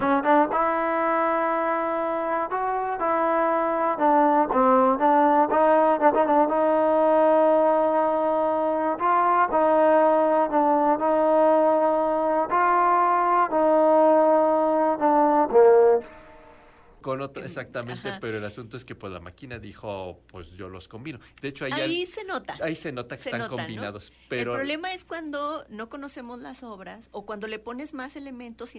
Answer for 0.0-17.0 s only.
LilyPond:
\new Staff \with { instrumentName = "trombone" } { \time 4/4 \tempo 4 = 120 cis'8 d'8 e'2.~ | e'4 fis'4 e'2 | d'4 c'4 d'4 dis'4 | d'16 dis'16 d'8 dis'2.~ |
dis'2 f'4 dis'4~ | dis'4 d'4 dis'2~ | dis'4 f'2 dis'4~ | dis'2 d'4 ais4 | }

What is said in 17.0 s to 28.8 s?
Con otro, exactamente, pero el asunto es que pues la máquina dijo, pues yo los combino. De hecho, ahí, ahí se nota. Ahí se nota que están combinados. Pero... El problema es cuando no conocemos las obras o cuando le pones más elementos y